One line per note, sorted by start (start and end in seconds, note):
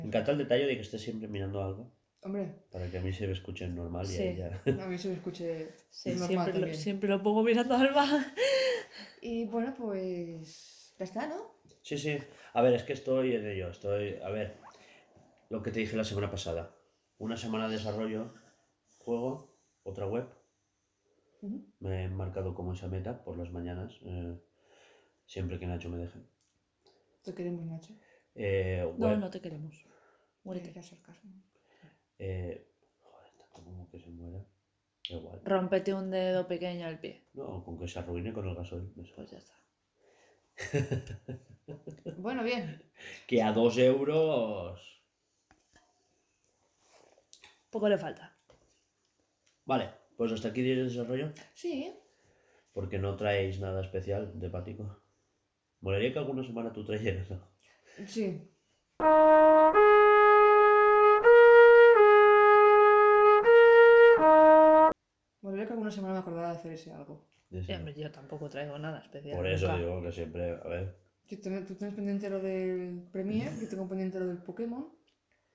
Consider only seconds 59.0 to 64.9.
59.00 59.73 D#4
59.73 61.21 G#4
61.23 61.95 A#4
61.95 63.43 G#4
63.43 64.18 A#4
64.18 64.92 D#4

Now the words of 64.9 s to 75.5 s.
Volveré que alguna semana me acordara de hacer ese algo. Sí, hombre, yo tampoco traigo nada especial. Por eso nunca. digo que siempre, a ver. Tú ten- tú tienes pendiente lo del Premiere, yo tengo pendiente lo del Pokémon.